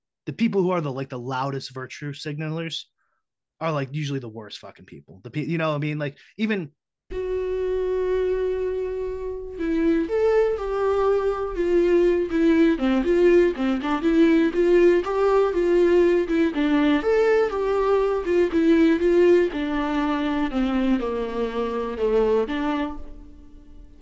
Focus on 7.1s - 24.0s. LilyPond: \new Staff \with { instrumentName = "viola" } { \time 4/4 \tempo 4 = 121 fis'1~ | fis'4 e'4 a'4 g'4~ | g'4 f'4. e'4 c'8 | f'4 c'8 d'8 e'4 f'4 |
g'4 f'4. e'8 d'4 | a'4 g'4. f'8 e'4 | f'4 d'2 c'4 | ais2 a4 d'4 | }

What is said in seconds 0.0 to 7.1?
the people who are the like the loudest virtue signalers are like usually the worst fucking people the you know i mean like even